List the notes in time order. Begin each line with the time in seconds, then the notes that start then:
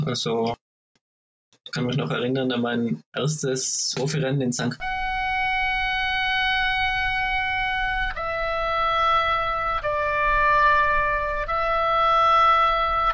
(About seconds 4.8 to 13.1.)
4.80 F#5
8.15 E5
9.82 D5
11.47 E5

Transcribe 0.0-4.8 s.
Also kann mich noch erinnern an mein erstes Profirennen in St.